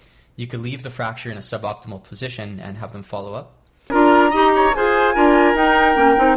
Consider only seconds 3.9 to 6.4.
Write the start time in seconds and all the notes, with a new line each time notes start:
3.90 D4 F4 A#4 A#5
4.30 D#4 G4 D#5
4.55 C#5
4.74 F4 G#4 C5 G#5
5.14 D4 F4 A#4
5.54 D#4 G5
5.95 A#3 C#4
6.16 C4 D#4